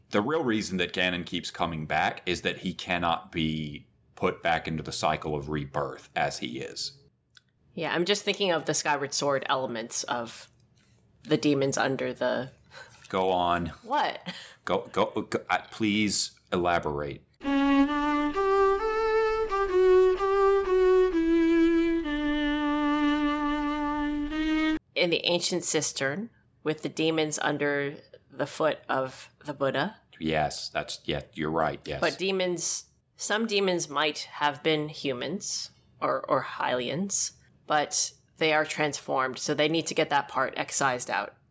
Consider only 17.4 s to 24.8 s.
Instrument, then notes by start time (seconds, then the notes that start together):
viola
17.44 C#4
17.87 D4
18.34 G4
18.79 A4
19.50 G4
19.68 F#4
20.18 G4
20.65 F#4
21.12 E4
22.03 D4
24.30 D#4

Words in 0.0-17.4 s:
the real reason that Ganon keeps coming back is that he cannot be put back into the cycle of rebirth as he is. Yeah, I'm just thinking of the Skyward Sword elements of the demons under the Go on. what Go go, go uh, please elaborate.